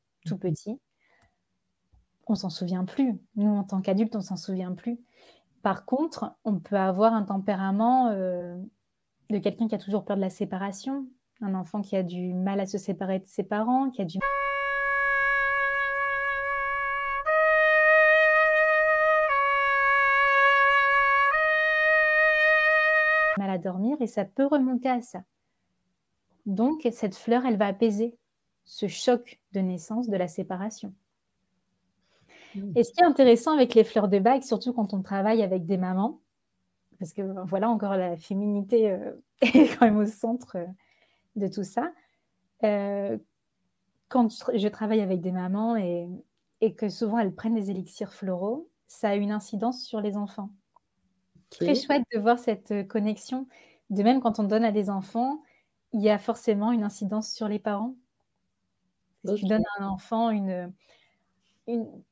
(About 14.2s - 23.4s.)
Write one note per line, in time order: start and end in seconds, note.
14.20 17.25 C#5
17.25 19.28 D#5
19.28 21.31 C#5
21.31 23.34 D#5